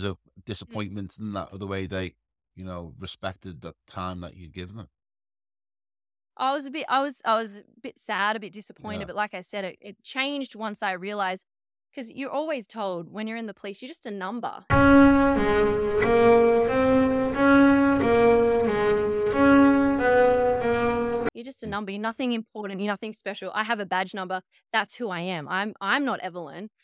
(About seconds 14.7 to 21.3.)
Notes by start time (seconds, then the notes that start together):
14.70 C#4
15.36 G#3
16.03 A#3
16.68 C4
17.34 C#4
18.01 A#3
18.67 G#3
19.32 C#4
19.99 B3
20.61 A#3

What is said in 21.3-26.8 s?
You're just a Mm. number. You're nothing important. You're nothing special. I have a badge number. That's who I am. I'm, I'm not Evelyn.